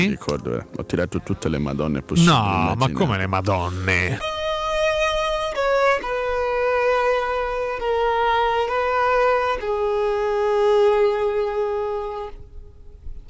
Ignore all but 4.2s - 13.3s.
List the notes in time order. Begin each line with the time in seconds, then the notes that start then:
4.20 D#5
5.55 C#5
6.02 B4
7.79 A#4
8.68 B4
9.61 G#4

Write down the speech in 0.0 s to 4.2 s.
lo ricordo, eh. ho tirato tutte le madonne possibili. No, ma immaginabili. come le madonne?